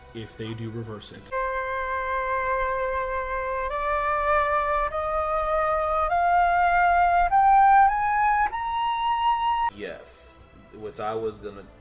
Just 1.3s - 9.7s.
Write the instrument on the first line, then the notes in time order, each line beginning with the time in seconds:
flute
1.31 C5
3.69 D5
4.90 D#5
6.09 F5
7.30 G5
7.88 G#5
8.51 A#5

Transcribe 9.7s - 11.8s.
Yes, which I was gonna